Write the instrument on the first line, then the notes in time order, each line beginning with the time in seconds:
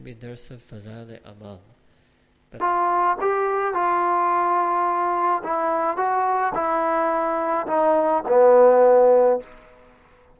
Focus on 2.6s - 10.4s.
trombone
2.60 F4
3.20 G4
3.74 F4
5.43 E4
5.96 F#4
6.54 E4
7.67 D#4
8.28 B3